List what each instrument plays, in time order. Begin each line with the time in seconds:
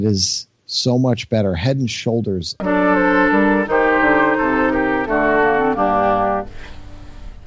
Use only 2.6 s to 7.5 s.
2.60 bassoon F#3, clarinet D4, oboe A4, flute D5
2.94 flute C5
3.30 bassoon G3, flute A#4
3.65 bassoon D#3, clarinet D#4, oboe G4, flute C5
4.00 bassoon D3
4.37 bassoon C3, oboe A4
4.70 oboe G4, flute A#4
5.05 bassoon D3, clarinet A3, oboe F#4, flute A4
5.41 clarinet A#3
5.58 clarinet C4
5.74 bassoon G2, clarinet A#3, oboe D4, flute G4